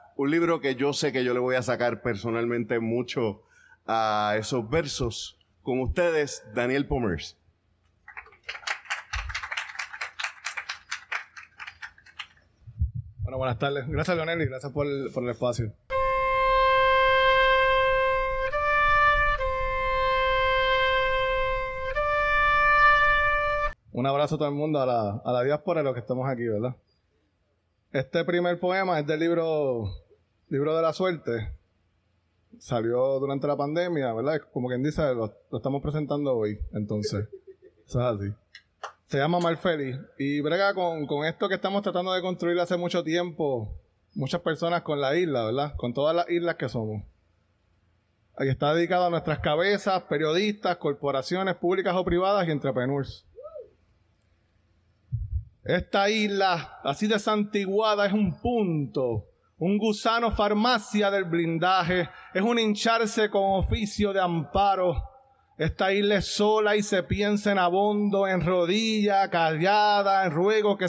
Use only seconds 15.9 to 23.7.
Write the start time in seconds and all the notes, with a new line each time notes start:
15.90 C5
18.51 D5
19.38 C5
21.94 D5